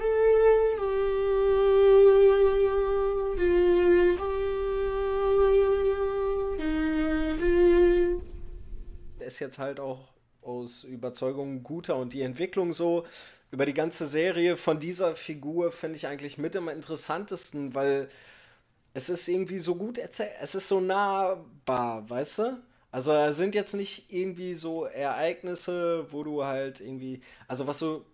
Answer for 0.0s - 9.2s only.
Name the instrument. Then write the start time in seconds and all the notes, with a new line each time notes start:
viola
0.00 A4
0.77 G4
3.37 F4
4.18 G4
6.58 D#4
7.39 F4